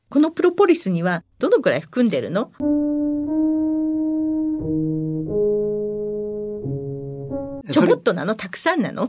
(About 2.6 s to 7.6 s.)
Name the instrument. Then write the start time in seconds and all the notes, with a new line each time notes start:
tuba
2.60 D4
3.26 D#4
4.60 D#3
5.28 G#3
6.64 C#3
7.30 C#4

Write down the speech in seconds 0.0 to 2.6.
このプロポリスにはどのくらい含んでるの？